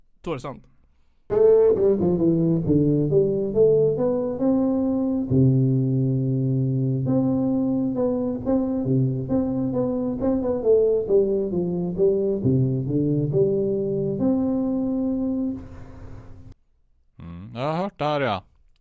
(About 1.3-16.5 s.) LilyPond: \new Staff \with { instrumentName = "tuba" } { \time 4/4 \tempo 4 = 135 a4 g8 f8 e4 d4 | g4 a4 b4 c'4~ | c'4 c2.~ | c4 c'2 b4 |
c'4 c4 c'4 b4 | c'8 b8 a4 g4 f4 | g4 c4 d4 g4~ | g4 c'2. | }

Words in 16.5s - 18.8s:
Mm. Jag har hört det här ja.